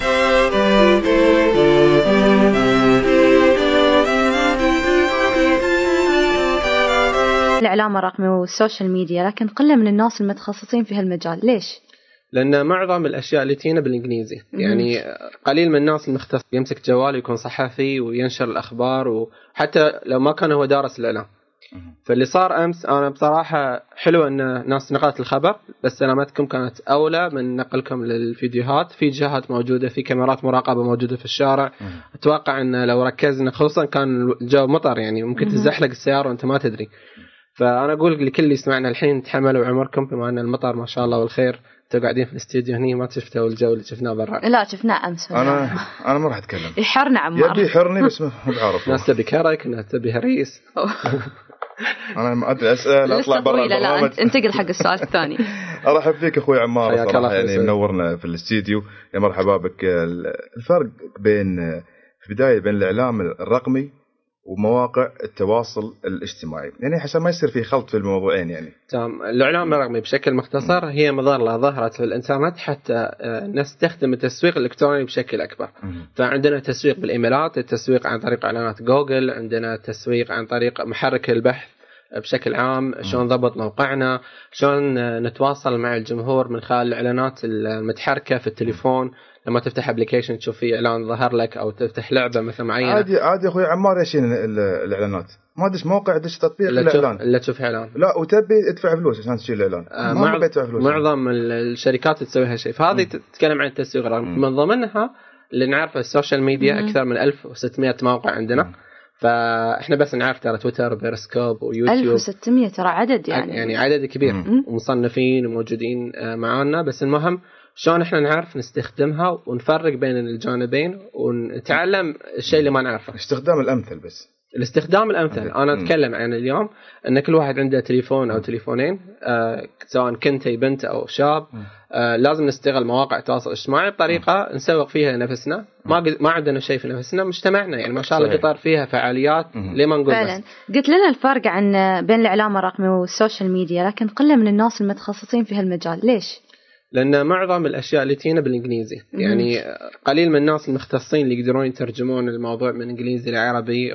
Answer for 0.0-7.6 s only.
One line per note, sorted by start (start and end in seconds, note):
0.00 0.51 C4
0.00 0.78 G4
0.00 0.49 C5
0.00 0.50 E5
0.49 1.04 G3
0.49 1.00 B4
0.49 1.02 D5
0.78 1.00 F4
1.00 1.54 A3
1.00 1.51 E4
1.00 2.03 A4
1.00 1.54 C5
1.53 2.04 D3
1.53 2.03 F4
1.53 2.52 D5
2.03 2.53 G3
2.03 2.51 B3
2.03 4.58 G4
2.51 3.03 C3
2.51 3.02 C4
2.51 3.03 E5
3.03 3.54 C4
3.03 3.54 E4
3.03 3.57 C5
3.55 4.07 B3
3.55 4.06 D4
3.55 4.04 D5
4.04 4.83 C4
4.04 4.33 C4
4.04 4.30 E5
4.30 4.58 D4
4.30 4.55 F5
4.58 4.83 E4
4.58 6.11 C5
4.58 5.60 G5
4.83 5.08 D4
4.83 5.09 F4
5.08 5.33 E4
5.08 5.34 G4
5.34 5.60 C4
5.34 5.59 E4
5.59 6.61 F4
5.59 5.85 F4
5.59 6.62 A5
5.85 6.06 E4
6.06 6.32 D4
6.06 7.12 D5
6.35 6.61 C4
6.62 7.13 B3
6.62 7.60 G4
6.62 6.87 G5
6.87 7.12 F5
7.12 7.60 C4
7.12 7.60 C5
7.12 7.60 E5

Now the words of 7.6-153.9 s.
الإعلام الرقمي وال social media لكن قلة من الناس المتخصصين في هالمجال. ليش؟ لأن معظم الأشياء اللي تجينا بالإنجليزي. يعني قليل من الناس المختص يمسك جوال ويكون صحفي وينشر الأخبار وحتى لو ما كان هو دارس الإعلام. فاللي صار أمس أنا بصراحة حلو إن ناس نقلت الخبر بس سلامتكم كانت أولى من نقلكم للفيديوهات في جهات موجودة في كاميرات مراقبة موجودة في الشارع. أتوقع إن لو ركزنا خصوصا كان الجو مطر يعني ممكن. تزحلق السيارة وأنت ما تدري فأنا أقول لكل اللي يسمعنا الحين تحملوا عمركم بما أن المطر ما شاء الله والخير. أنتوا قاعدين في الاستديو هني ما شفتوا الجو اللي شفناه برا. لا شفناه أمس. أنا أنا ما راح أتكلم. يحرنا عمار. يبي يحرني بس ما بعرف ناس تبي كرك ناس تبي هريس. أنا ما أدري اسال أطلع لسه برا لا أنت- انتقل حق السؤال الثاني. أرحب فيك أخوي عمار حياك الله صراحة يعني. منورنا في الاستديو. يا مرحبا بك. ال- الفرق بين في البداية بين الإعلام الرقمي ومواقع التواصل الاجتماعي. يعني عشان ما يصير في خلط في الموضوعين يعني. تمام. الإعلام الرقمي بشكل مختصر هي مظله ظهرت في الإنترنت حتى آه، نستخدم التسويق الإلكتروني بشكل أكبر. فعندنا تسويق بال emails التسويق عن طريق إعلانات جوجل عندنا تسويق عن طريق محرك البحث بشكل عام شلون نضبط موقعنا شلون نتواصل مع الجمهور من خلال الإعلانات المتحركة في التليفون. لما تفتح application تشوف فيه إعلان ظهر لك أو تفتح لعبة مثلا معينة. عادي عادي أخوي عمار ال- الإعلانات؟ ما ادش موقع ادش تطبيق الا الإعلان؟ الا تشوف إعلان. لا وتبي ادفع فلوس عشان تشيل الإعلان. آه، ما معظ- تدفع فلوس. معظم ال- الشركات تسوي هالشيء. فهذه تتكلم عن التسويق. من ضمنها اللي نعرفه ال social media مم. أكثر من 1600 موقع عندنا. مم. فإحنا بس نعرف ترى تويتر بيرسكوب ويوتيوب. 1600 ترى عدد يعني. يعني عدد كبير. ومصنفين وموجودين آه، معانا. بس المهم شلون إحنا نعرف نستخدمها ونفرق بين الجانبين ونتعلم الشيء اللي ما نعرفه؟ استخدام الأمثل بس. الاستخدام الأمثل. أنا. أتكلم عن اليوم إن كل واحد عنده تليفون أو تليفونين آه سواء كنت بنت أو شاب. آه لازم نستغل مواقع التواصل الاجتماعي بطريقة نسوق فيها نفسنا. ما قد- ما عندنا شيء في نفسنا مجتمعنا يعني ما شاء الله. قطر فيها فعاليات. ليه ما نقول فعلا. بس قلت لنا الفرق عن بين الإعلام الرقمي وال social media لكن قلة من الناس المتخصصين في هالمجال. ليش؟ لأن معظم الأشياء اللي تجينا بالإنجليزي. يعني قليل من الناس المختصين اللي يقدرون يترجمون الموضوع من إنجليزي لعربي